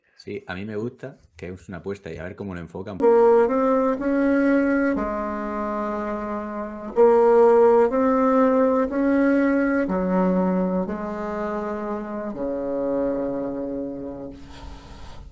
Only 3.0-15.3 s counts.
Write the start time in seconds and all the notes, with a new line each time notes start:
3.00 A#3
3.47 C4
3.99 C#4
4.95 G#3
6.95 A#3
7.89 C4
8.89 C#4
9.88 F#3
10.86 G#3
12.33 C#3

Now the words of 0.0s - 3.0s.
Sí, a mí me gusta que es una apuesta y a ver cómo lo enfocan,